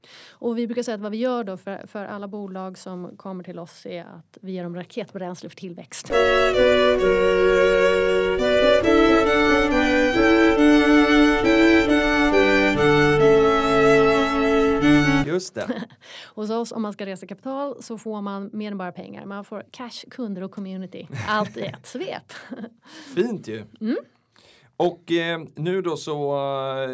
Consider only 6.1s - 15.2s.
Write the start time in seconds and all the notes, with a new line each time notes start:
6.10 A#3 F#4 C#5 E5
6.53 B3 B4 D5
6.98 F#3 A#4 C#5
8.38 B3 B4 D5
8.61 C#4
8.82 D4 E4 A4 E5
9.07 C#4
9.24 D4 F#5
9.49 C#4
9.70 B3 B4 G5
10.13 C#4 E4 A4
10.54 D4 F#5
11.43 C#4 E4 G5
11.85 D4 F#5
12.30 G3 B4 G5
12.74 D3 A4 F#5
13.17 A3 C#4 E5
14.80 D3 D4 F#5
15.03 C#4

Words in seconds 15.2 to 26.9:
Just det, Hos oss om man ska resa kapital så får man mer än bara pengar. Man får cash, kunder och community. Allt i ett svep. fint ju. Och eh, nu då så,